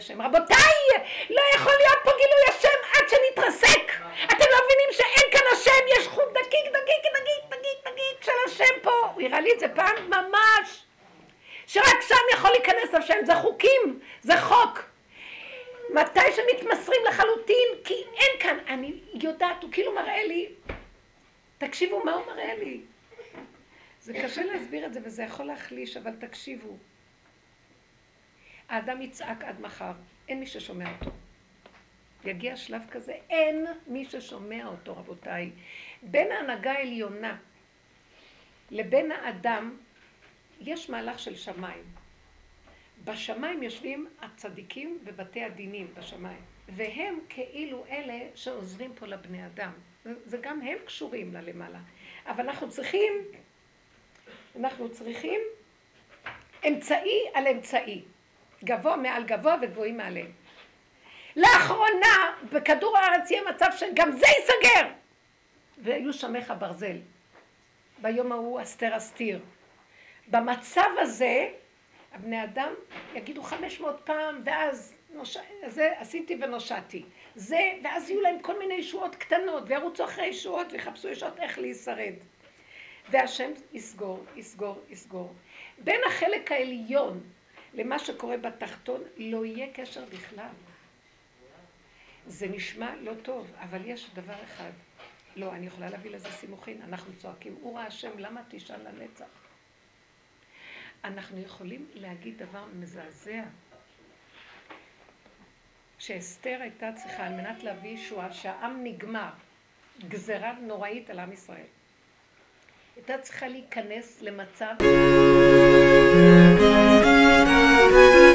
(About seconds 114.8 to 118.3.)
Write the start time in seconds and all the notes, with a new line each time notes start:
114.80 C#3 F4 G#4 C#5
116.12 F3
116.56 G#3 C4 D#5
117.01 C#4 F5
117.45 A#3 A#4 F#5
117.79 F#4
117.91 B3 B4 G#5
118.12 C#4 F4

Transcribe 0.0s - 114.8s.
השם. רבותיי, לא יכול להיות פה גילוי השם עד שנתרסק. אתם לא מבינים שאין כאן השם, יש חוט דקיק, דקיק, דקיק, דקיק, דקיק של השם פה. הוא הראה לי את זה פעם ממש. שרק שם יכול להיכנס השם, זה חוקים, זה חוק. מתי שמתמסרים לחלוטין, כי אין כאן, אני יודעת, הוא כאילו מראה לי, תקשיבו מה הוא מראה לי. זה קשה להסביר את זה וזה יכול להחליש, אבל תקשיבו. האדם יצעק עד מחר, אין מי ששומע אותו. יגיע שלב כזה, אין מי ששומע אותו, רבותיי. בין ההנהגה העליונה לבין האדם, יש מהלך של שמיים. בשמיים יושבים הצדיקים ובתי הדינים בשמיים, והם כאילו אלה שעוזרים פה לבני אדם. זה גם הם קשורים ללמעלה. אבל אנחנו צריכים אנחנו צריכים אמצעי על אמצעי, גבוה מעל גבוה וגבוהים מעליהם. לאחרונה בכדור הארץ יהיה מצב שגם זה ייסגר והיו שמך ברזל ביום ההוא אסתר אסתיר במצב הזה הבני אדם יגידו חמש מאות פעם ואז נוש... זה עשיתי ונושעתי זה ואז יהיו להם כל מיני ישועות קטנות וירוצו אחרי ישועות ויחפשו ישועות איך להישרד והשם יסגור, יסגור, יסגור. בין החלק העליון למה שקורה בתחתון לא יהיה קשר בכלל. זה נשמע לא טוב, אבל יש דבר אחד. לא, אני יכולה להביא לזה סימוכין. אנחנו צועקים, אורה השם, למה תשאל לנצח? אנחנו יכולים להגיד דבר מזעזע. שאסתר הייתה צריכה על מנת להביא ישועה, שהעם נגמר, גזרה נוראית על עם ישראל. הייתה צריכה להיכנס למצב